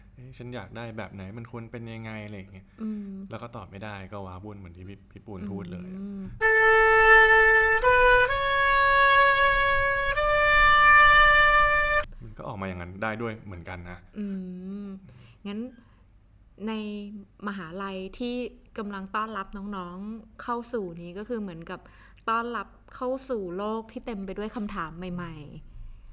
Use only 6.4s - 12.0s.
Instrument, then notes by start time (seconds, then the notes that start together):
oboe
6.40 A4
7.82 B4
8.28 C#5
10.15 D5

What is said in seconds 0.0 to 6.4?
เอ๊ะฉันอยากได้แบบไหนมันควรเป็นยังไงอะไรอย่างเงี้ยอืมแล้วก็ตอบไม่ได้ก็ว้าวุ่นเหมือนที่พี่พี่ปูนพูดเลยอืม